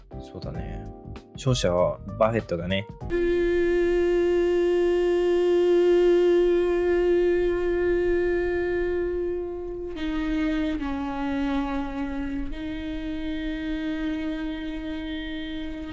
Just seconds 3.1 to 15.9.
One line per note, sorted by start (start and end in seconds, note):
3.10 9.95 F4
9.95 10.79 D#4
10.79 12.51 C#4
12.51 15.92 D#4